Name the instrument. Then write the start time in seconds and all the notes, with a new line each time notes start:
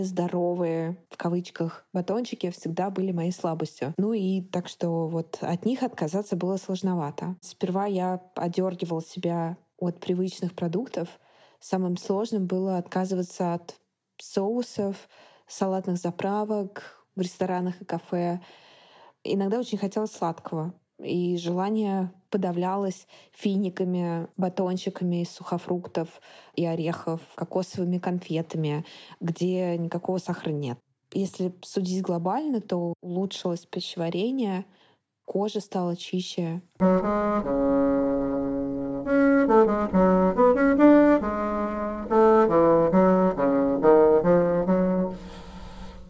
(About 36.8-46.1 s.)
bassoon
36.80 F#3
37.01 G#3
37.42 C#3
39.04 C#4
39.47 A3
39.65 G#3
39.92 F#3
40.35 B3
40.54 C#4
40.77 D4
41.20 G#3
42.09 A3
42.47 E3
42.91 F#3
43.36 C#3
43.81 D#3
44.22 F3
44.65 F#3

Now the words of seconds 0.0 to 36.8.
здоровые, в кавычках, батончики всегда были моей слабостью. Ну и так что вот от них отказаться было сложновато. Сперва я одергивала себя от привычных продуктов. Самым сложным было отказываться от соусов, салатных заправок в ресторанах и кафе. Иногда очень хотелось сладкого, и желание подавлялось финиками, батончиками из сухофруктов и орехов, кокосовыми конфетами, где никакого сахара нет. Если судить глобально, то улучшилось пищеварение, кожа стала чище,